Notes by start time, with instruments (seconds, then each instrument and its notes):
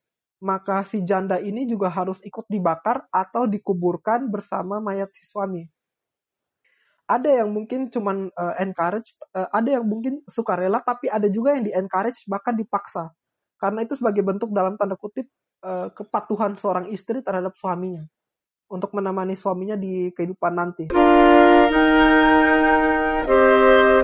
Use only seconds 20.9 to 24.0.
20.90 bassoon D4, clarinet F4, oboe A#4, flute F5
21.68 clarinet D#4, bassoon D#4, flute G5
23.24 bassoon C4, clarinet G4, oboe C5, flute D#5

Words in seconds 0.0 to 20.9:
maka si janda ini juga harus ikut dibakar atau dikuburkan bersama mayat si suami. Ada yang mungkin cuman uh, encourage, uh, ada yang mungkin sukarela, tapi ada juga yang di encourage bahkan dipaksa. Karena itu sebagai bentuk dalam tanda kutip uh, kepatuhan seorang istri terhadap suaminya untuk menemani suaminya di kehidupan nanti.